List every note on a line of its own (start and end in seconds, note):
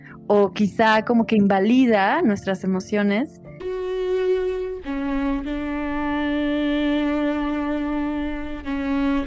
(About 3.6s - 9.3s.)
3.60 4.80 F#4
4.84 5.44 C#4
5.44 8.64 D4
8.64 9.25 C#4